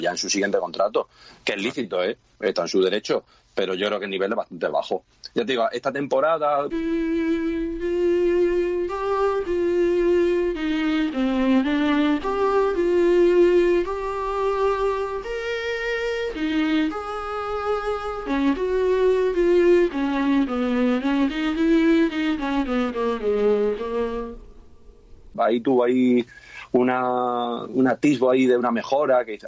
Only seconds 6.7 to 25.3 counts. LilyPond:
\new Staff \with { instrumentName = "viola" } { \time 4/4 \tempo 4 = 109 e'2 f'2 | g'4 f'2 dis'4 | c'4 d'4 g'4 f'4~ | f'4 g'2~ g'8 ais'8~ |
ais'4. dis'4 gis'4.~ | gis'4 cis'8 fis'4. f'4 | cis'4 b4 cis'8 dis'8 e'4 | dis'8 cis'8 b8 ais8 gis4 ais4 | }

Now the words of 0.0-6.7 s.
ya en su siguiente contrato, que es lícito, ¿eh? Está en su derecho, pero yo creo que el nivel es bastante bajo. Ya te digo, esta temporada